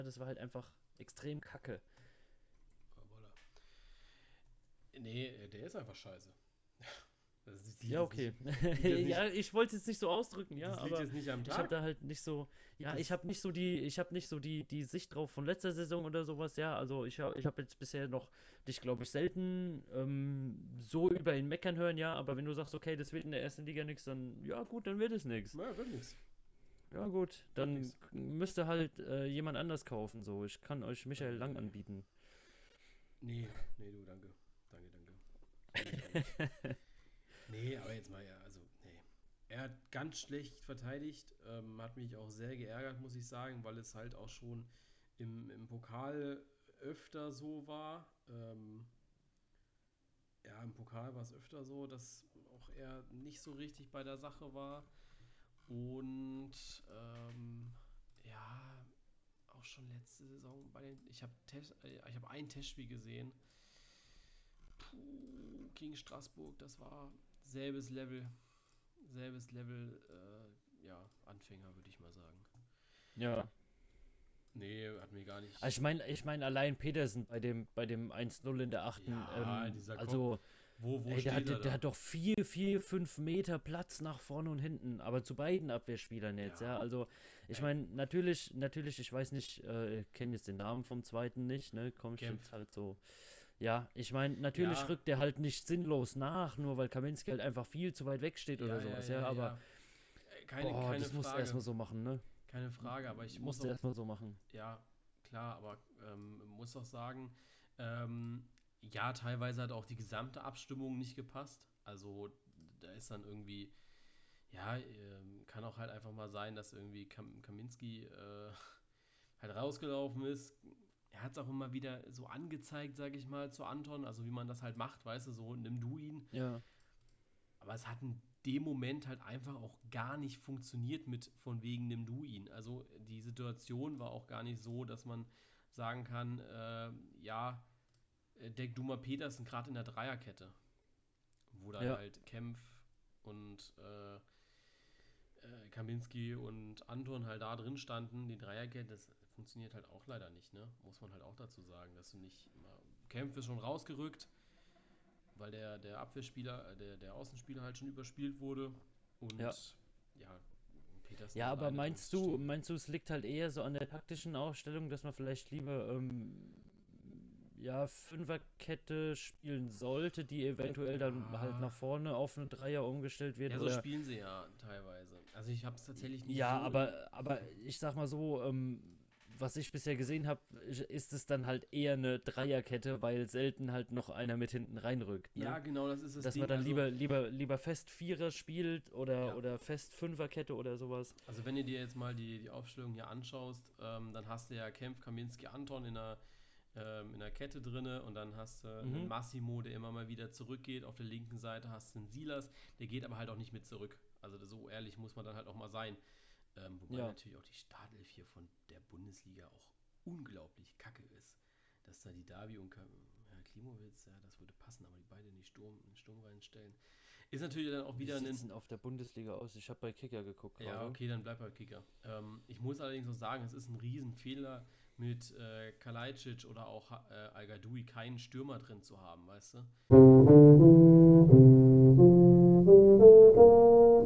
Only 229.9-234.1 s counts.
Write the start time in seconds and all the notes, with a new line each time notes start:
229.91 C3
230.26 D3
230.58 E3
231.30 C3
231.97 F3
232.66 G3
232.99 A3
233.36 A#3